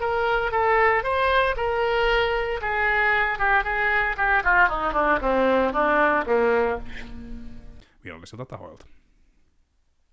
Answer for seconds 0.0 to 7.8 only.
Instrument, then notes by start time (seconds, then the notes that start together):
oboe
0.00 A#4
0.51 A4
1.03 C5
1.56 A#4
2.61 G#4
3.38 G4
3.64 G#4
4.16 G4
4.43 F4
4.68 D#4
4.93 D4
5.21 C4
5.72 D4
6.26 A#3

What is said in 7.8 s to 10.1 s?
virallisilta tahoilta.